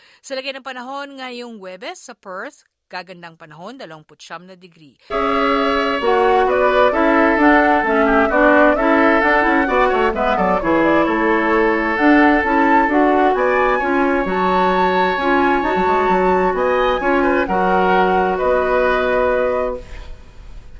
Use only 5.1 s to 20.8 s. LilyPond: <<
  \new Staff \with { instrumentName = "flute" } { \time 4/4 \tempo 4 = 131 e''2 fis''4 d''4 | e''4 fis''4 e''4 d''4 | e''4 fis''2 e''8 d''8 | cis''8 d''8 cis''2 fis''4 |
a''4 fis''4 gis''2 | a''2 gis''4 a''4~ | a''4 gis''2 fis''4~ | fis''4 dis''2. | }
  \new Staff \with { instrumentName = "oboe" } { \time 4/4 cis''2. b'4 | a'2~ a'8 g'8 fis'4 | a'2 d''8 cis''8 b'8 a'8 | gis'4 a'2.~ |
a'2 d''4 cis''4~ | cis''1~ | cis''4 dis''4 cis''8 b'8 ais'4~ | ais'4 b'2. | }
  \new Staff \with { instrumentName = "clarinet" } { \time 4/4 gis'2 fis'2 | e'4 d'4 cis'4 d'4 | e'4 d'8 e'8 fis'4 b4 | e'2. d'4 |
e'4 fis'2 f'4 | fis'2 f'4 fis'4~ | fis'2 f'4 fis'4~ | fis'1 | }
  \new Staff \with { instrumentName = "bassoon" } { \time 4/4 cis'2 ais4 b4 | cis'4 d'4 a4 b4 | cis'4 d'8 cis'8 b8 a8 gis8 fis8 | e4 a2 d'4 |
cis'4 d'4 b4 cis'4 | fis2 cis'4 dis'16 fis16 gis8 | fis4 b4 cis'4 fis4~ | fis4 b2. | }
>>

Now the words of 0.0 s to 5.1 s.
Sa lagay ng panahon ngayong Webes sa Perth, Gagandang panahon, 29 na degree.